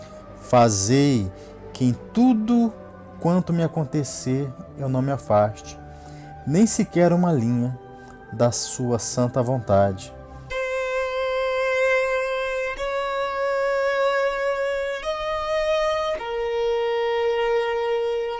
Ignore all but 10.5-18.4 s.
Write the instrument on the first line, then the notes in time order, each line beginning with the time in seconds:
violin
10.50 C5
12.76 C#5
15.03 D#5
16.19 A#4